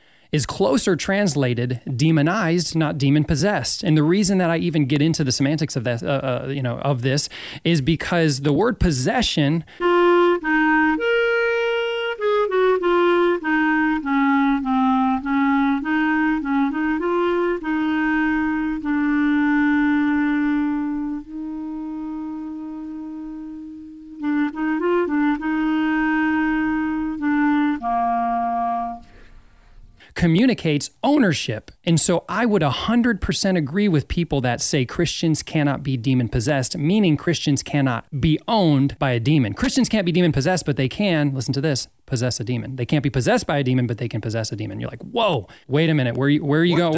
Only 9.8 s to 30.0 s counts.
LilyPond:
\new Staff \with { instrumentName = "clarinet" } { \time 4/4 \tempo 4 = 100 f'4 dis'4 ais'2 | gis'8 fis'8 f'4 dis'4 cis'4 | c'4 cis'4 dis'4 cis'8 dis'8 | f'4 dis'2 d'4~ |
d'2. dis'4~ | dis'1 | d'8 dis'8 f'8 d'8 dis'2~ | dis'4 d'4 ais2 | }